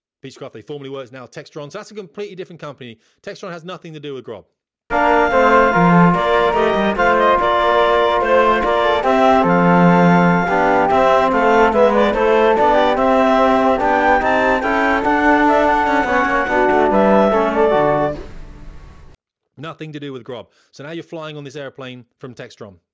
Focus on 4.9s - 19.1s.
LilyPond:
<<
  \new Staff \with { instrumentName = "clarinet" } { \time 4/4 \tempo 4 = 145 f''2. d''4 | dis''4 f''8 dis''8 d''2 | c''4 d''4 e''4 f''4~ | f''2~ f''8 e''4 f''8~ |
f''8 e''8 d''8 c''4 d''4 e''8~ | e''4. g''4 a''4 g''8~ | g''8 fis''4 e''8 fis''2~ | fis''4 e''4. d''4. | }
  \new Staff \with { instrumentName = "flute" } { \time 4/4 ais'4 c''4 ais'8 a'8 ais'4~ | ais'4 c''4 ais'2 | c''4 ais'8 a'8 g'4 a'4~ | a'4. g'2 a'8~ |
a'8 b'4 a'4. g'4~ | g'2.~ g'8 a'8~ | a'2. cis''4 | fis'4 b'4 a'2 | }
  \new Staff \with { instrumentName = "trombone" } { \time 4/4 d'4 c'4 f'2 | g'4 f'2.~ | f'2 c'2~ | c'4. d'4 c'4.~ |
c'8 b4 e'4 d'4 c'8~ | c'4. d'4 dis'4 e'8~ | e'8 d'2~ d'8 cis'4 | d'2 cis'4 fis'4 | }
  \new Staff \with { instrumentName = "cello" } { \time 4/4 ais4 a4 f4 ais4 | a8 g8 a4 ais2 | a4 ais4 c'4 f4~ | f4. b4 c'4 a8~ |
a8 gis4 a4 b4 c'8~ | c'4. b4 c'4 cis'8~ | cis'8 d'2 cis'8 b8 ais8 | b8 a8 g4 a4 d4 | }
>>